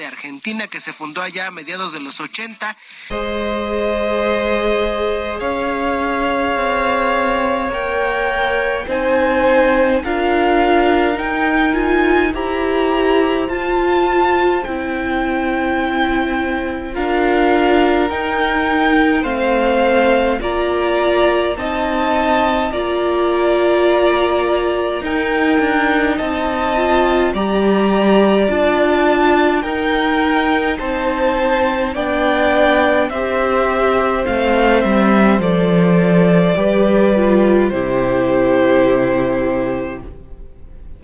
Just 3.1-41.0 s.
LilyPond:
<<
  \new Staff \with { instrumentName = "violin" } { \time 4/4 \tempo 4 = 52 dis''2 f''2 | g''4 gis''4 f''4 g''8 gis''8 | ais''4 a''4 g''2 | f''4 g''4 f''4 ais''4 |
a''4 ais''2 g''4 | a''4 ais''4 a''4 g''4 | a''4 g''4 e''4 f''8 e''8 | d''2 c''2 | }
  \new Staff \with { instrumentName = "violin" } { \time 4/4 c''2 cis''2~ | cis''4 c''4 ais'2 | c''1 | ais'2 c''4 d''4 |
dis''4 d''2 ais'4 | dis''4 d''2 ais'4 | c''4 d''4 c''2~ | c''4 b'4 g'2 | }
  \new Staff \with { instrumentName = "viola" } { \time 4/4 gis'1 | ais'4 dis'4 f'4 dis'8 f'8 | g'4 f'4 e'2 | f'4 dis'4 c'4 f'4 |
dis'4 f'2 dis'4~ | dis'8 f'8 g'4 f'4 dis'4~ | dis'4 d'4 g'4 c'4 | a'4 g'8 f'8 e'2 | }
  \new Staff \with { instrumentName = "cello" } { \time 4/4 gis2 cis'4 c'4 | ais4 c'4 d'4 dis'4 | e'4 f'4 c'2 | d'4 dis'4 a4 ais4 |
c'4 ais2 dis'8 d'8 | c'4 g4 d'4 dis'4 | c'4 b4 c'4 a8 g8 | f4 g4 c2 | }
>>